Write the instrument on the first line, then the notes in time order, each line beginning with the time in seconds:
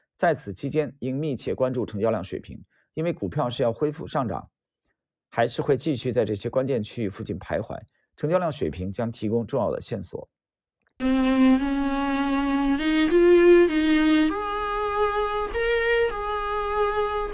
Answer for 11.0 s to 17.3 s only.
viola
11.00 C4
11.59 C#4
12.78 D#4
13.10 F4
13.69 D#4
14.29 G#4
15.53 A#4
16.10 G#4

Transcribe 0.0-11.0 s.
在此期间，应密切关注成交量水平，因为股票是要恢复上涨，还是会继续在这些关键区域附近徘徊。成交量水平将提供重要的线索。